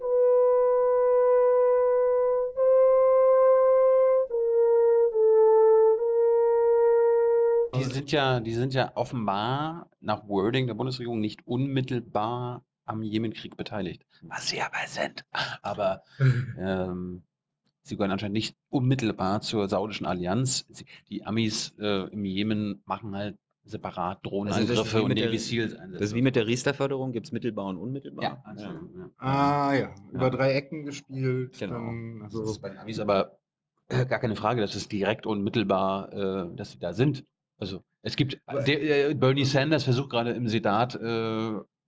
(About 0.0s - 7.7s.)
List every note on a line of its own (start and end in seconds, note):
0.00 2.55 B4
2.55 4.27 C5
4.30 5.12 A#4
5.12 5.98 A4
5.98 7.69 A#4